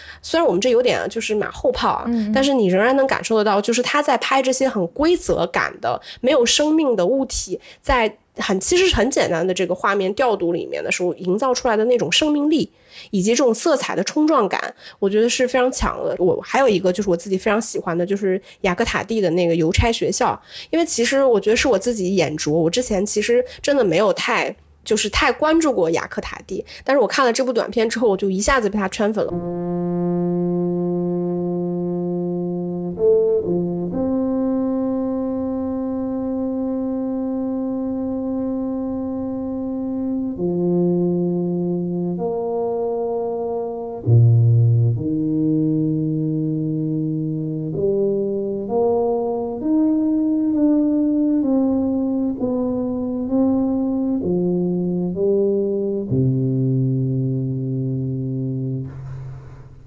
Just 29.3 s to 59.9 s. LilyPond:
\new Staff \with { instrumentName = "tuba" } { \time 4/4 \tempo 4 = 65 f1 | a8 f8 c'2.~ | c'1 | f2 ais2 |
ais,4 dis2. | g4 ais4 dis'4 d'4 | c'4 b4 c'4 f4 | g4 c2. | }